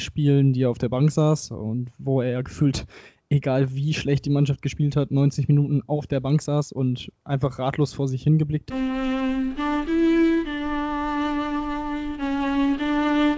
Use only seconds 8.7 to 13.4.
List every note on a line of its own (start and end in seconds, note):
8.70 9.56 C4
9.57 9.86 D4
9.87 10.45 E4
10.45 12.18 D4
12.18 12.77 C#4
12.79 13.37 D4